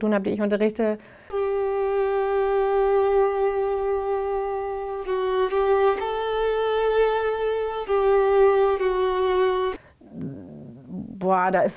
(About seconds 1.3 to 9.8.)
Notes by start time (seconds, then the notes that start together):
1.30 G4
5.05 F#4
5.50 G4
5.99 A4
7.86 G4
8.79 F#4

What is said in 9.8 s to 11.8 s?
boah, da ist